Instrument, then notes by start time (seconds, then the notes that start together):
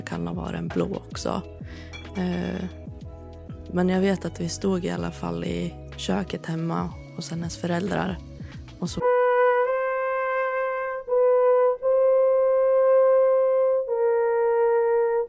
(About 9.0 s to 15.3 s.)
horn
9.00 B4
9.66 C5
11.07 B4
11.81 C5
13.87 A#4